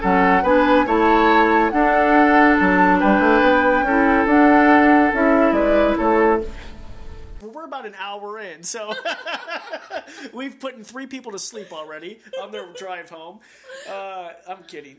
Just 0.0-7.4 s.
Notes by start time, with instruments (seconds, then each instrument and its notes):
0.00 bassoon F#3, clarinet C#4, oboe A4, flute F#5
0.42 bassoon B3, clarinet D4, oboe B4, flute G#5
0.86 bassoon A3, clarinet E4, oboe C#5, flute A5
1.69 bassoon D4, clarinet D4, oboe A4, flute F#5
2.55 bassoon F#3, flute A5
2.99 bassoon G3, oboe B4, flute G5
3.19 bassoon A3
3.41 bassoon B3
3.82 bassoon C#4, clarinet E4, oboe A4
4.26 bassoon D4, clarinet D4, flute F#5
5.13 bassoon C#4, clarinet E4, flute E5
5.52 bassoon G#3, oboe B4, flute D5
5.97 bassoon A3, oboe A4, flute C#5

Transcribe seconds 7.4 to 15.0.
Well, we're about an hour in, so we've put in three people to sleep already on their drive home. Uh, I'm kidding.